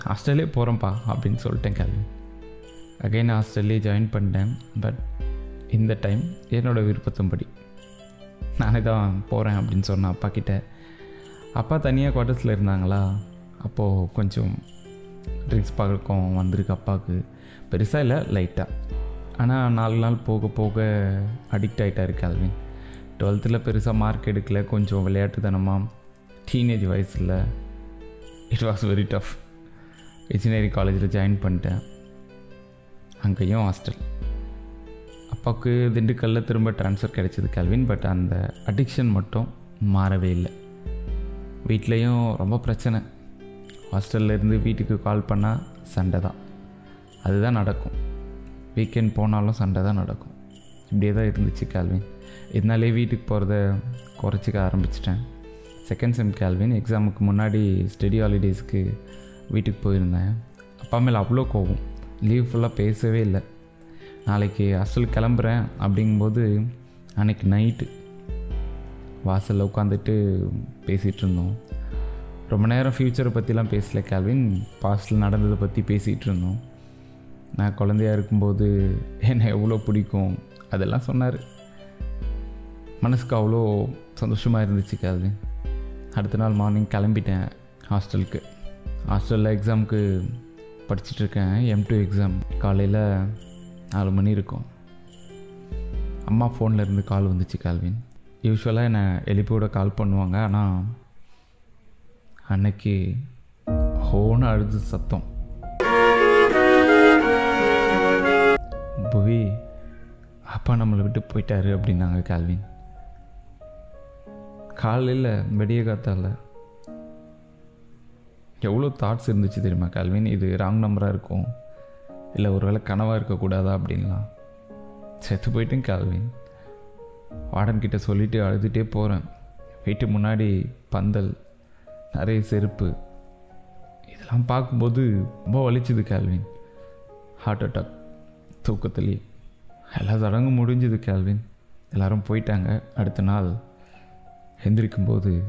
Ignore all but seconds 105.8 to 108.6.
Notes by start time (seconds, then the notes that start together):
105.80 A#3 F4 A#4 C#5
106.18 G#4
106.51 B3 D#4 F#4 D#5
106.85 G#4 F5
107.19 A#3 C#4 A#4 F#5
107.58 G#3
107.91 F#3
108.24 G#4 F5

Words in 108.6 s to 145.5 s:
புவி அப்பா நம்மளை விட்டு போயிட்டாரு அப்படின்னாங்க கால்வின் காலையில் வெடிய காத்தால எவ்வளோ தாட்ஸ் இருந்துச்சு தெரியுமா கால்வின் இது ராங் நம்பராக இருக்கும். இல்லை ஒருவேளை கனவாக இருக்கக்கூடாதா? அப்படின்லாம். செத்து போயிட்டேன் கால்வின் வார்டன்கிட்ட சொல்லிட்டு அழுதுகிட்டே போகிறேன் வீட்டு முன்னாடி பந்தல் நிறைய செருப்பு. இதெல்லாம் பார்க்கும்போது ரொம்ப வலிச்சுது கேள்வின் ஹார்ட் அட்டாக் தூக்கத்துலேயே எல்லா சடங்கும் முடிஞ்சுது கேள்வின் எல்லோரும் போயிட்டாங்க. அடுத்த நாள் எந்திரிக்கும்போது